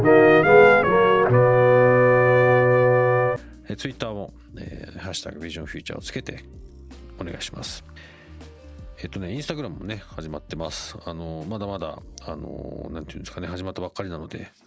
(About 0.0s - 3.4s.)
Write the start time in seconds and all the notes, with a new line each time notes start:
0.00 D#3 A#3 F#4 D#5
0.43 G#3 B3 G#4 F5
0.83 F#3 A#3 F#4 C#5
1.28 B2 B3 D5